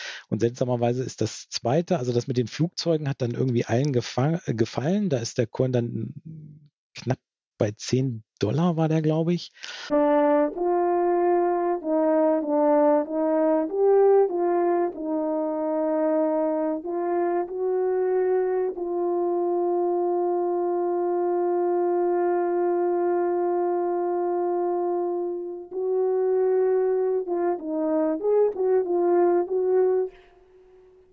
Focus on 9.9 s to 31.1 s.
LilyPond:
\new Staff \with { instrumentName = "horn" } { \time 4/4 \tempo 4 = 95 d'4 f'2 dis'4 | d'4 dis'4 g'4 f'4 | dis'2. f'4 | fis'2 f'2~ |
f'1~ | f'1~ | f'4 fis'2~ fis'8 f'8 | dis'4 gis'8 fis'8 f'4 fis'4 | }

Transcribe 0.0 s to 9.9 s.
Und seltsamerweise ist das zweite, also das mit den Flugzeugen hat dann irgendwie allen gefallen. Da ist der Coin dann knapp bei 10 Dollar war der, glaube ich.